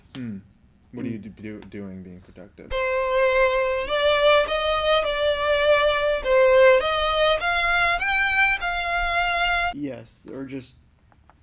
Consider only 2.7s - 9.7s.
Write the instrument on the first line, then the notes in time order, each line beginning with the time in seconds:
violin
2.71 C5
3.87 D5
4.47 D#5
5.04 D5
6.23 C5
6.80 D#5
7.40 F5
7.99 G5
8.60 F5